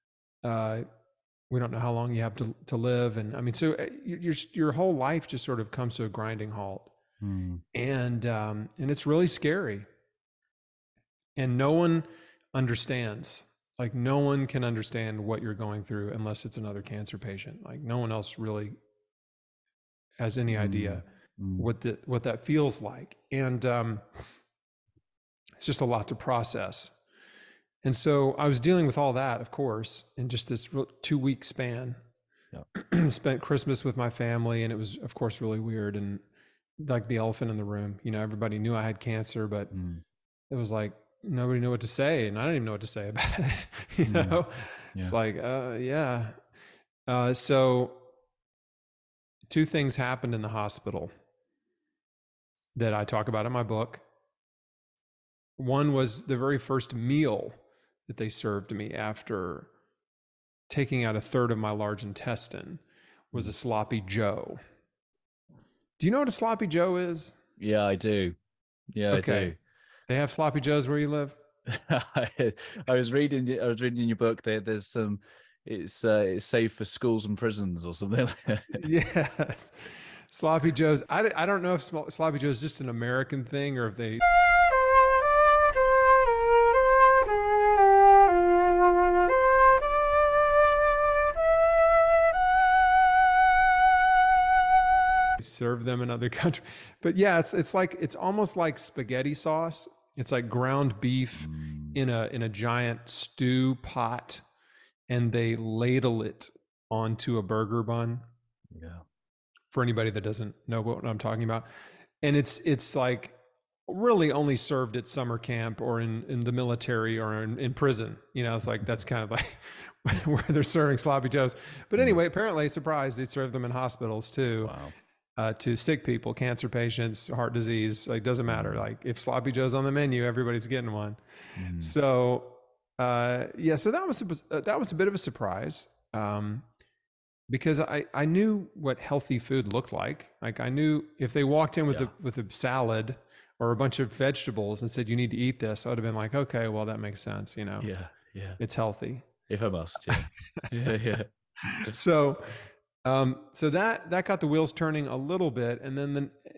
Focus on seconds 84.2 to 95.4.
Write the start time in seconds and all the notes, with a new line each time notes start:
84.20 F5
84.70 C5
85.21 D5
85.75 C5
86.25 A#4
86.73 C5
87.26 G#4
87.77 G4
88.27 F4
89.28 C5
89.80 D5
91.35 E5
92.32 F#5